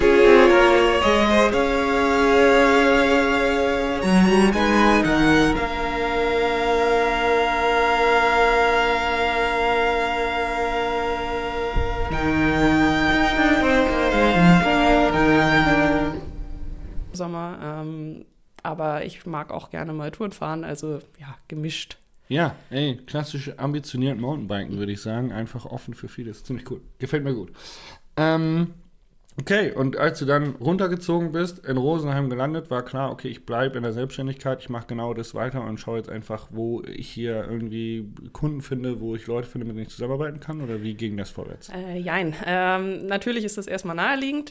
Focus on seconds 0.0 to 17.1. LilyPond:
<<
  \new Staff \with { instrumentName = "violin" } { \time 4/4 \tempo 4 = 119 cis''2 dis''4 f''4~ | f''1 | ais''4 gis''4 fis''4 f''4~ | f''1~ |
f''1~ | f''1 | g''1 | f''2 g''2 | }
  \new Staff \with { instrumentName = "violin" } { \time 4/4 gis'4 ais'8 cis''4 c''8 cis''4~ | cis''1~ | cis''4 b'4 ais'2~ | ais'1~ |
ais'1~ | ais'1~ | ais'2. c''4~ | c''4 ais'2. | }
  \new Staff \with { instrumentName = "viola" } { \time 4/4 f'2 gis'2~ | gis'1 | fis'4 dis'2 d'4~ | d'1~ |
d'1~ | d'1 | dis'1~ | dis'4 d'4 dis'4 d'4 | }
  \new Staff \with { instrumentName = "cello" } { \time 4/4 cis'8 c'8 ais4 gis4 cis'4~ | cis'1 | fis8 g8 gis4 dis4 ais4~ | ais1~ |
ais1~ | ais1 | dis2 dis'8 d'8 c'8 ais8 | gis8 f8 ais4 dis2 | }
>>